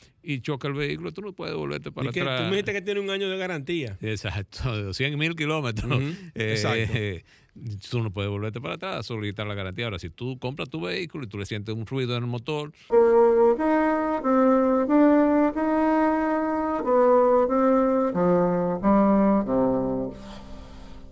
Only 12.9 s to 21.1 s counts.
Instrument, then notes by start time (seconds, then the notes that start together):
bassoon
12.90 A#3
13.57 D#4
14.22 C4
14.87 D4
15.55 D#4
16.84 B3
17.47 C4
18.13 F3
18.82 G3
19.44 C3